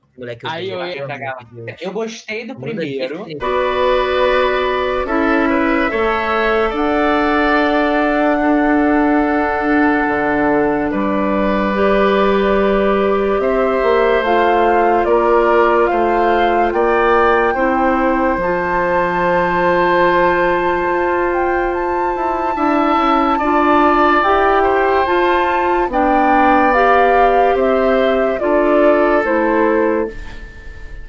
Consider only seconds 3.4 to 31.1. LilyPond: <<
  \new Staff \with { instrumentName = "flute" } { \time 4/4 \tempo 4 = 72 d''2 e''2 | fis''1~ | fis''4 d''2. | e''4 f''4 d''4 f''4 |
g''2 a''2~ | a''4. g''8 a''2~ | a''4 g''4 a''4 g''4 | f''4 e''4 d''4 c''4 | }
  \new Staff \with { instrumentName = "oboe" } { \time 4/4 b'2 a'8 b'8 cis''4 | d''2 a'2~ | a'4 b'2. | c''2 ais'4 c''4 |
d''4 c''2.~ | c''2. e''4 | d''4. c''4. d''4~ | d''4 c''4 a'2 | }
  \new Staff \with { instrumentName = "clarinet" } { \time 4/4 fis'2 e'4 a'4~ | a'2 d'2~ | d'2 g'2~ | g'4 f'2.~ |
f'4 e'4 f'2~ | f'2. e'4 | f'4 g'4 f'4 d'4 | g'2 f'4 e'4 | }
  \new Staff \with { instrumentName = "bassoon" } { \time 4/4 b2 cis'4 a4 | d'1 | d4 g2. | c'8 ais8 a4 ais4 a4 |
ais4 c'4 f2~ | f4 f'4. e'8 d'8 cis'8 | d'4 e'4 f'4 b4~ | b4 c'4 d'4 a4 | }
>>